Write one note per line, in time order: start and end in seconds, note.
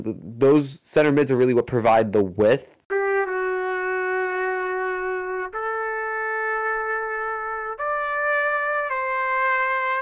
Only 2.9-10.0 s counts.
2.90 3.26 G4
3.26 5.51 F#4
5.53 7.78 A4
7.78 8.90 D5
8.90 10.01 C5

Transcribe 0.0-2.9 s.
those center mids are really what provide the width.